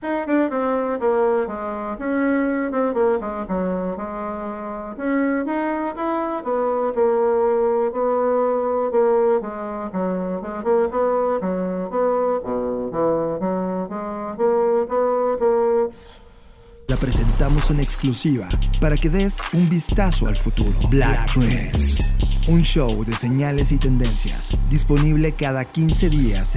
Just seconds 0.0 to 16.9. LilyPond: \new Staff \with { instrumentName = "bassoon" } { \time 4/4 \tempo 4 = 121 dis'8 d'8 c'4 ais4 gis4 | cis'4. c'8 ais8 gis8 fis4 | gis2 cis'4 dis'4 | e'4 b4 ais2 |
b2 ais4 gis4 | fis4 gis8 ais8 b4 fis4 | b4 b,4 e4 fis4 | gis4 ais4 b4 ais4 | }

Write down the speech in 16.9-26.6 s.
la presentamos en exclusiva para que des un vistazo al futuro. Black Trends, un show de señales y tendencias disponible cada 15 días